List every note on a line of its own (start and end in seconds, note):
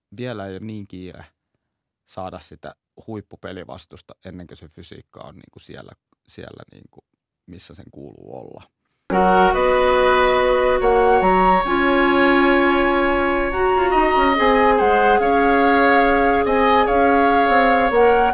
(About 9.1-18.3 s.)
9.10 9.52 F#3
9.10 11.62 F#4
9.10 9.53 A#4
9.10 9.53 F#5
9.53 10.80 B3
9.53 10.80 B4
9.53 10.79 D#5
10.80 11.21 A#3
10.80 13.90 C#5
10.80 11.21 F#5
11.21 11.63 F#3
11.21 11.63 A#5
11.64 13.52 C#4
11.64 13.53 F4
11.64 13.51 G#5
13.51 13.73 F#4
13.51 14.35 F#4
13.51 14.35 A#5
13.75 13.94 F4
13.90 14.15 D#4
13.90 14.74 D#5
14.16 14.37 C#4
14.35 14.80 C4
14.35 17.92 G#4
14.35 14.79 G#5
14.77 15.18 G#3
14.77 15.19 C5
14.77 15.19 F#5
15.18 16.44 C#4
15.18 16.45 C#5
15.18 16.45 F5
16.44 16.86 C4
16.44 16.85 D#5
16.44 16.87 G#5
16.85 17.48 C#4
16.85 18.32 C#5
16.85 17.92 F5
17.48 17.90 C4
17.90 18.32 A#3
17.90 18.34 A#4
17.90 18.34 F#5